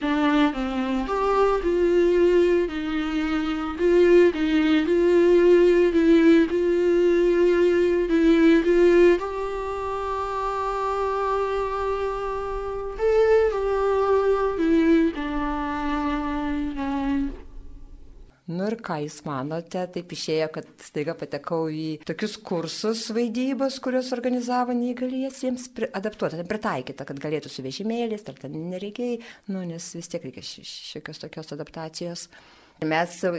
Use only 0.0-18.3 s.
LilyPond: \new Staff \with { instrumentName = "viola" } { \time 4/4 \tempo 4 = 111 d'4 c'4 g'4 f'4~ | f'4 dis'2 f'4 | dis'4 f'2 e'4 | f'2. e'4 |
f'4 g'2.~ | g'1 | a'4 g'2 e'4 | d'2. cis'4 | }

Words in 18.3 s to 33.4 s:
Nu ir ką jūs manote, taip išėjo, kad staiga patekau į tokius kursus vaidybos, kuriuos organizavo neįgaliesiems, adaptuota, pritaikyta, kad galėtų su vežimėliais, ar ten nereikiai, nu, nes vis tiek reikia šiokios tokios adaptacijos. Mes